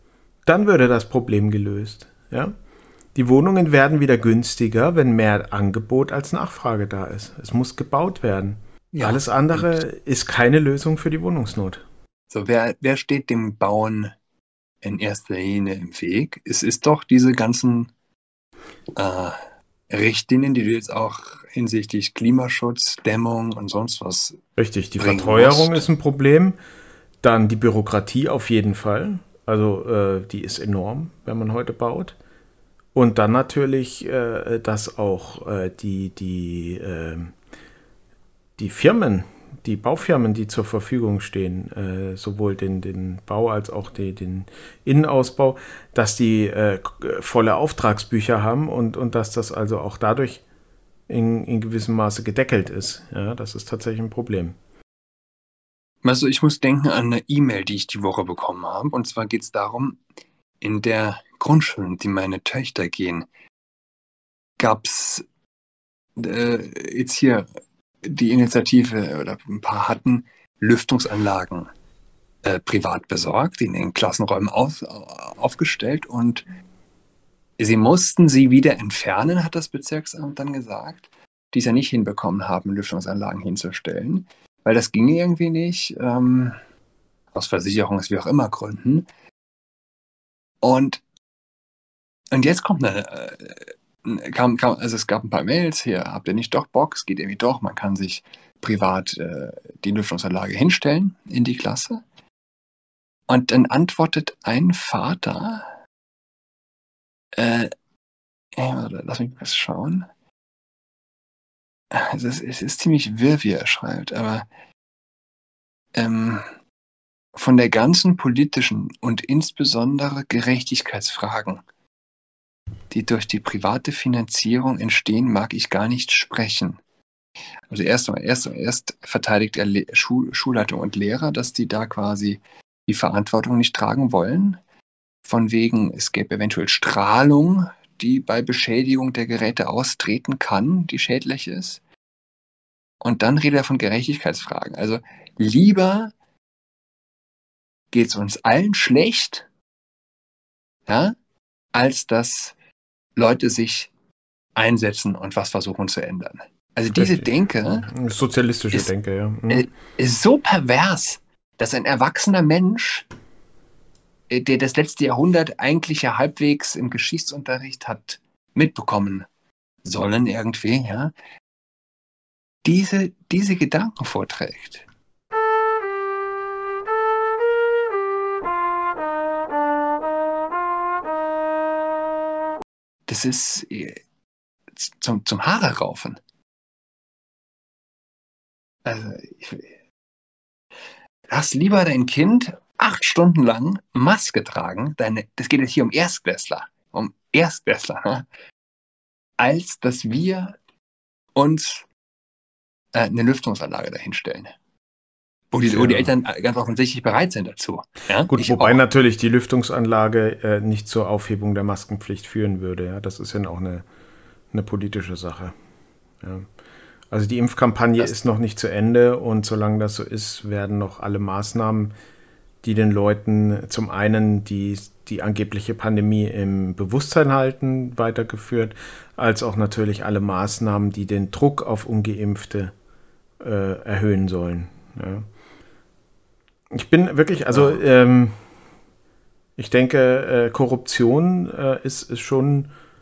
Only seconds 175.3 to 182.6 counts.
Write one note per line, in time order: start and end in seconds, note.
175.31 175.80 A4
175.80 176.85 G4
176.86 177.38 A4
177.38 177.90 A#4
177.90 178.42 G4
178.44 178.96 F4
178.96 179.49 D#4
179.50 180.01 D4
180.01 180.51 D#4
180.51 181.03 F4
181.03 182.60 D#4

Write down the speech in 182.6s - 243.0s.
Das ist äh, zum, zum Haare raufen. Also, ich, Lass lieber dein Kind acht Stunden lang Maske tragen, deine, das geht jetzt hier um Erstklässler, um Erstklässler, ne? als dass wir uns äh, eine Lüftungsanlage dahinstellen. Wo die, wo die Eltern ganz offensichtlich bereit sind dazu. Ja? Gut, ich wobei auch. natürlich die Lüftungsanlage äh, nicht zur Aufhebung der Maskenpflicht führen würde. Ja? Das ist ja auch eine, eine politische Sache. Ja. Also die Impfkampagne das ist noch nicht zu Ende und solange das so ist, werden noch alle Maßnahmen, die den Leuten zum einen die, die angebliche Pandemie im Bewusstsein halten, weitergeführt, als auch natürlich alle Maßnahmen, die den Druck auf ungeimpfte äh, erhöhen sollen. Ja. Ich bin wirklich, also ähm, ich denke, äh, Korruption äh, ist, ist schon